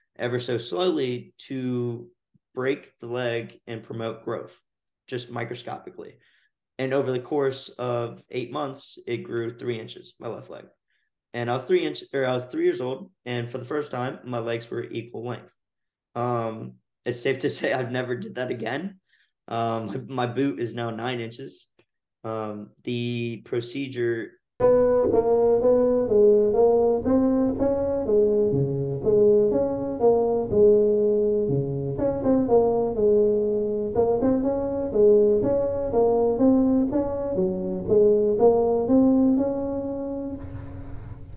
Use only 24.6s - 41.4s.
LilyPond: \new Staff \with { instrumentName = "tuba" } { \time 4/4 \tempo 4 = 122 b4 ais4 b4 gis4 | ais4 c'4 cis'4 gis4 | cis4 gis4 cis'4 ais4 | gis2 cis4 cis'8 c'8 |
ais4 gis2 ais8 c'8 | cis'4 gis4 cis'4 ais4 | c'4 cis'4 fis4 gis4 | ais4 c'4 cis'2 | }